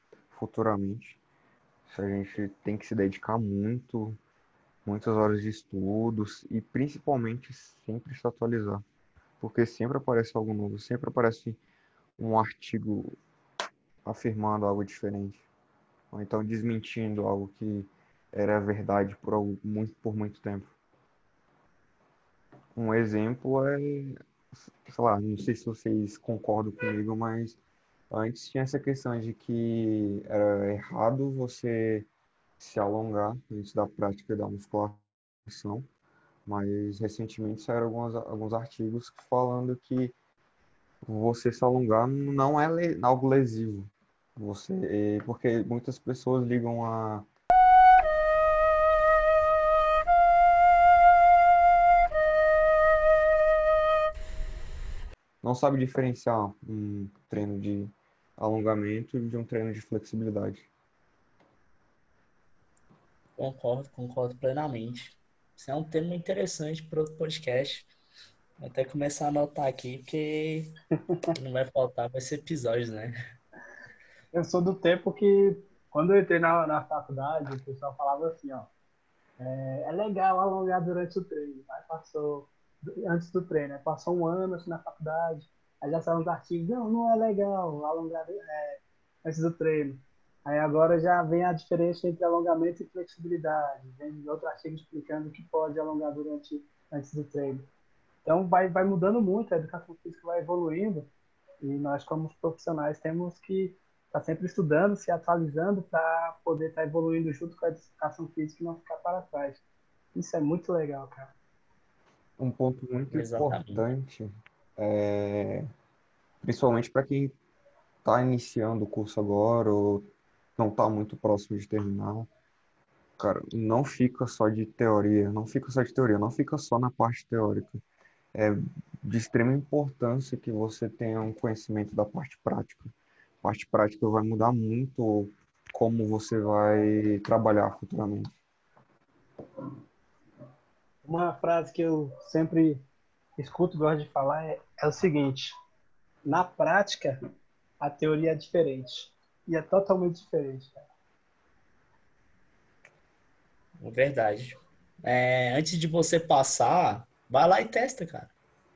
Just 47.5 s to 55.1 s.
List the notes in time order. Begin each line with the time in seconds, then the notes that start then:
47.50 F#5
48.01 D#5
50.05 F5
52.10 D#5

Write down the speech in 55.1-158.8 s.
não sabem diferenciar um treino de alongamento de um treino de flexibilidade. Concordo, concordo plenamente. Isso é um tema interessante para outro podcast. Vou até começar a anotar aqui, porque não vai faltar, vai ser episódios, né? Eu sou do tempo que, quando eu entrei na, na faculdade, o pessoal falava assim, ó, é, é legal alongar durante o treino. Aí passou, antes do treino, né? passou um ano assim, na faculdade, aí já saiu uns artigos, não, não é legal alongar é, antes do treino. Aí agora já vem a diferença entre alongamento e flexibilidade. Vem outro artigo explicando que pode alongar durante antes do treino. Então vai, vai mudando muito, a educação física vai evoluindo e nós como profissionais temos que está sempre estudando, se atualizando para poder estar tá evoluindo junto com a educação física e não ficar para trás. Isso é muito legal, cara. Um ponto muito Exatamente. importante, é, principalmente para quem está iniciando o curso agora ou não está muito próximo de terminar, cara, não fica só de teoria, não fica só de teoria, não fica só na parte teórica. É de extrema importância que você tenha um conhecimento da parte prática parte prática vai mudar muito como você vai trabalhar futuramente. Uma frase que eu sempre escuto gosto de falar é, é o seguinte: na prática, a teoria é diferente. E é totalmente diferente. Cara. É verdade. É, antes de você passar, vai lá e testa, cara.